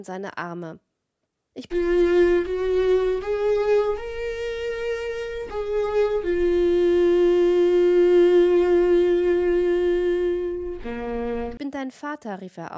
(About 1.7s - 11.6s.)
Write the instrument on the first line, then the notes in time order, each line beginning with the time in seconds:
viola
1.71 F4
2.45 F#4
3.21 G#4
3.97 A#4
5.50 G#4
6.23 F4
10.83 A#3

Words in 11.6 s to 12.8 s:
bin dein Vater, rief er